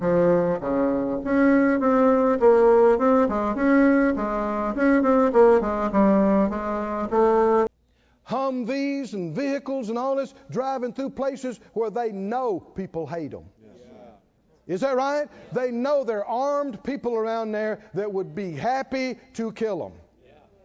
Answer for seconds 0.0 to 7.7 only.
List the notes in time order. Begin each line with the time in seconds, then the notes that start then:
0.00 F3
0.60 C#3
1.24 C#4
1.79 C4
2.40 A#3
2.98 C4
3.28 G#3
3.55 C#4
4.16 G#3
4.75 C#4
5.02 C4
5.32 A#3
5.60 G#3
5.91 G3
6.49 G#3
7.10 A3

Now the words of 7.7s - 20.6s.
Humvees and vehicles and all this driving through places where they know people hate them. Is that right? They know there are armed people around there that would be happy to kill them